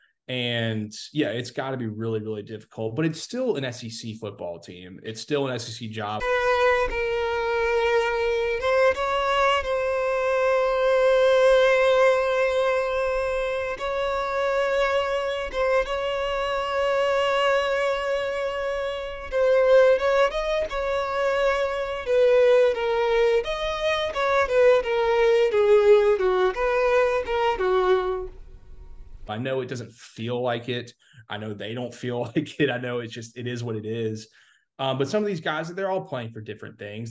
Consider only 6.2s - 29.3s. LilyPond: \new Staff \with { instrumentName = "violin" } { \time 4/4 \tempo 4 = 87 b'4 ais'2~ ais'8 c''8 | cis''4 c''2.~ | c''2. cis''4~ | cis''4. c''8 cis''2~ |
cis''2. c''4 | cis''8 dis''8 cis''2 b'4 | ais'4 dis''4 cis''8 b'8 ais'4 | gis'4 fis'8 b'4 ais'8 fis'4 | }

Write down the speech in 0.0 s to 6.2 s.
And yeah, it's got to be really, really difficult, but it's still an SEC football team. It's still an SEC job.